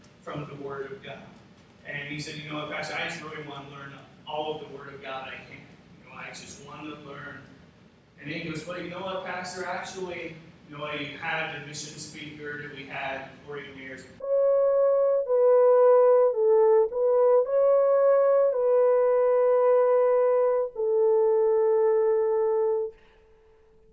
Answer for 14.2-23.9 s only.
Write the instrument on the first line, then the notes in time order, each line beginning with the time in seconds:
horn
14.20 C#5
15.26 B4
16.33 A4
16.91 B4
17.45 C#5
18.52 B4
20.75 A4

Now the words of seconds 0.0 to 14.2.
from the Word of God? And he said, you know, Pastor, I just really want to learn all of the Word of God I can. You know, I just want to learn. And he goes, well, you know what, Pastor, actually, you know, I had the mission speaker that we had for years.